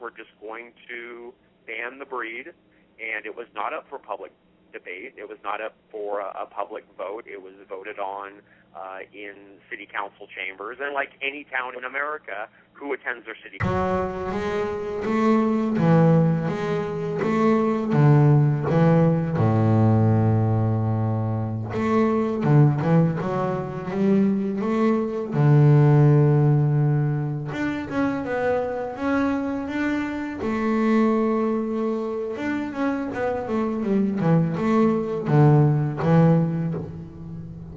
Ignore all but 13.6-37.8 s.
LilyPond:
\new Staff \with { instrumentName = "double bass" } { \time 4/4 \tempo 4 = 83 fis4 gis4 a4 e4 | gis4 a4 d4 e4 | a,2.~ a,16 a8.~ | a16 d8 e8 fis4 g4 a8.~ |
a16 d2. d'8 cis'16~ | cis'16 b4 cis'4 d'4 a8.~ | a2 d'8 cis'8 b8 a8 | g8 e8 a4 d4 e4 | }